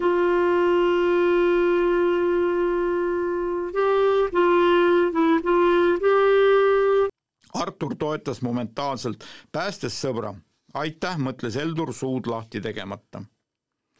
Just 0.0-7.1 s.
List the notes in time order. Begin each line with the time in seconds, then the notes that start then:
0.00 F4
3.73 G4
4.32 F4
5.11 E4
5.43 F4
6.00 G4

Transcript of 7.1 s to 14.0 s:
Artur toetas momentaanselt, päästes sõbra. Aitäh, mõtles Heldur suud lahti tegemata.